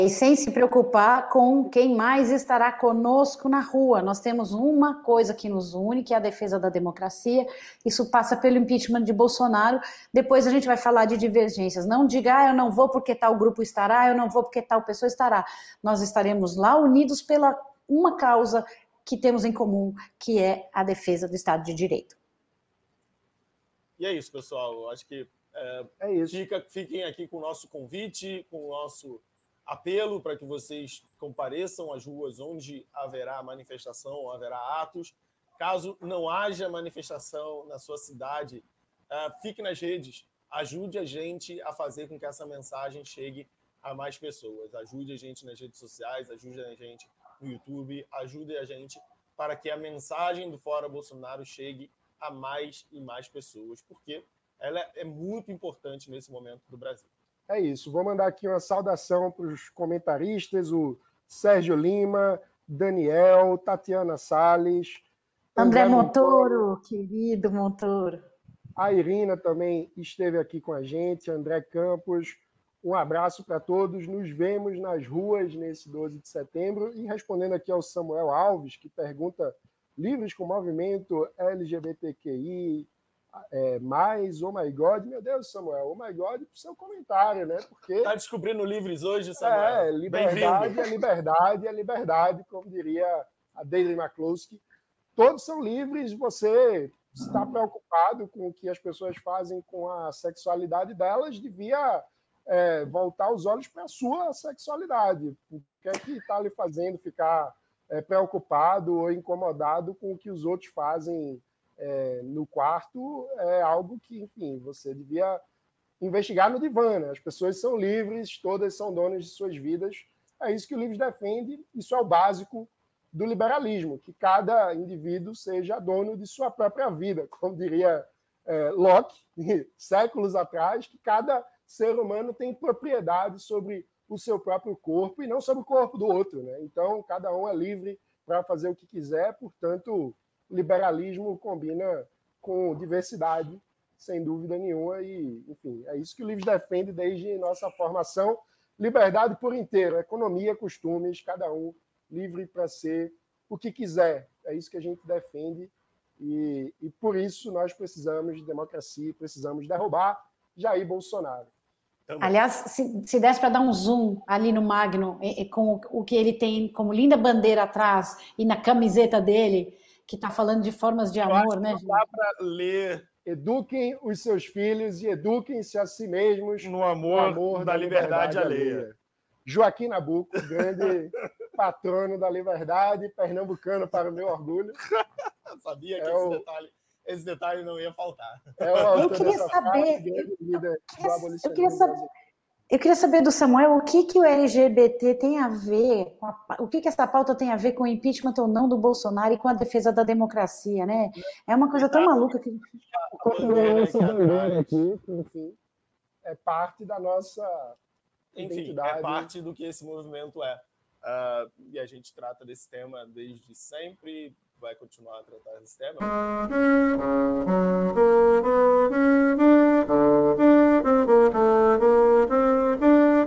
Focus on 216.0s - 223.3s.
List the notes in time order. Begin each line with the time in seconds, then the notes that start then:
216.00 G#3
216.49 C#4
216.97 C#3
217.45 F#3
217.94 A#3
218.42 B3
218.89 C#4
219.37 D4
219.87 D3
220.37 D4
220.83 C4
221.06 A#3
221.32 A3
221.79 A#3
222.28 C4
222.80 D4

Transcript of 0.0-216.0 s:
e sem se preocupar com quem mais estará conosco na rua. Nós temos uma coisa que nos une, que é a defesa da democracia. Isso passa pelo impeachment de Bolsonaro. Depois a gente vai falar de divergências. Não diga, ah, eu não vou porque tal grupo estará, eu não vou porque tal pessoa estará. Nós estaremos lá unidos pela uma causa que temos em comum, que é a defesa do Estado de Direito. E é isso, pessoal. Eu acho que é, é isso. Fica, fiquem aqui com o nosso convite, com o nosso apelo para que vocês compareçam às ruas onde haverá manifestação, haverá atos. Caso não haja manifestação na sua cidade, é, fique nas redes, ajude a gente a fazer com que essa mensagem chegue a mais pessoas. Ajude a gente nas redes sociais, ajude a gente no YouTube, ajude a gente para que a mensagem do Fora Bolsonaro chegue a mais e mais pessoas, porque ela é muito importante nesse momento do Brasil. É isso. Vou mandar aqui uma saudação para os comentaristas, o Sérgio Lima, Daniel, Tatiana Sales, André, André Montoro, Montoro, querido Montoro. A Irina também esteve aqui com a gente, André Campos. Um abraço para todos. Nos vemos nas ruas nesse 12 de setembro. E respondendo aqui ao Samuel Alves, que pergunta livros com movimento LGBTQI, é, mais Oh My God, meu Deus, Samuel, Oh My God, pro seu comentário, né? Porque. Está descobrindo livros hoje, Samuel? É, liberdade é liberdade é liberdade, como diria a Daily McCloskey. Todos são livres, você está preocupado com o que as pessoas fazem com a sexualidade delas, devia é, voltar os olhos para a sua sexualidade. O que é que está lhe fazendo ficar é, preocupado ou incomodado com o que os outros fazem é, no quarto? É algo que, enfim, você devia investigar no divã. Né? As pessoas são livres, todas são donas de suas vidas. É isso que o livro defende, isso é o básico do liberalismo, que cada indivíduo seja dono de sua própria vida, como diria é, Locke, séculos atrás, que cada ser humano tem propriedade sobre o seu próprio corpo e não sobre o corpo do outro. Né? Então, cada um é livre para fazer o que quiser, portanto, liberalismo combina com diversidade, sem dúvida nenhuma, e, enfim, é isso que o livro defende desde nossa formação. Liberdade por inteiro, economia, costumes, cada um livre para ser o que quiser. É isso que a gente defende, e, e por isso nós precisamos de democracia, precisamos derrubar Jair Bolsonaro. Também. Aliás, se, se desse para dar um zoom ali no Magno, e, e, com o, o, que ele tem como linda bandeira atrás e na camiseta dele, que está falando de formas de Eu amor, né? Não dá para ler. Eduquem os seus filhos e eduquem-se a si mesmos no amor, no amor da, da, liberdade, liberdade alheia. alheia. Joaquim Nabuco, grande patrono da liberdade, pernambucano para o meu orgulho. Sabia que é esse o... detalhe esse detalhe não ia faltar. É eu queria saber. Eu, queria saber. Eu queria saber do Samuel o que, que o LGBT tem a ver, com a, o que, que essa pauta tem a ver com o impeachment ou não do Bolsonaro e com a defesa da democracia, né? É uma coisa tão maluca que. Enfim, é parte da nossa Enfim, identidade. é parte do que esse movimento é. Uh, e a gente trata desse tema desde sempre, vai continuar a tratar esse tema.